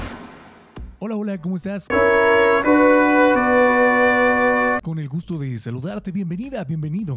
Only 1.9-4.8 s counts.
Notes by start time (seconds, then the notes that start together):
1.90 C#4 E4 A#4 C#5
2.64 D4 F#4 B4
3.34 B3 D5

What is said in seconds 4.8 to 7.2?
Con el gusto de saludarte. Bienvenida, bienvenido.